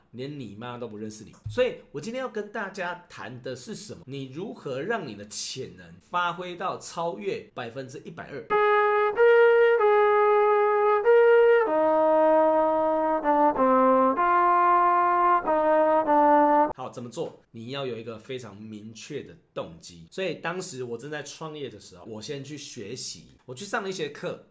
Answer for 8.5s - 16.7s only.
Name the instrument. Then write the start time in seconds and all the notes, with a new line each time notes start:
trombone
8.50 G#4
9.16 A#4
9.78 G#4
11.03 A#4
11.66 D#4
13.22 D4
13.57 C4
14.16 F4
15.46 D#4
16.05 D4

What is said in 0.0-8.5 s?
连你妈都不认识你，所以我今天要跟大家谈的是什么？你如何让你的潜能发挥到超越百分之一百二？